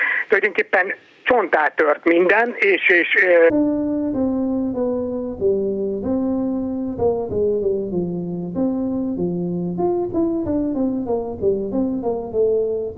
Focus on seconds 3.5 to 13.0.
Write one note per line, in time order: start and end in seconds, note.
3.50 4.13 D4
4.14 4.74 C4
4.74 5.37 B3
5.39 6.02 G3
6.03 6.98 C4
6.98 7.30 A#3
7.30 7.61 G#3
7.61 7.91 G3
7.91 8.54 F3
8.54 9.17 C4
9.17 9.77 F3
9.77 10.09 F4
10.13 10.44 E4
10.45 10.74 D4
10.74 11.06 C4
11.06 11.37 A#3
11.40 11.71 G3
11.71 12.02 C4
12.02 12.32 A#3
12.32 12.95 A3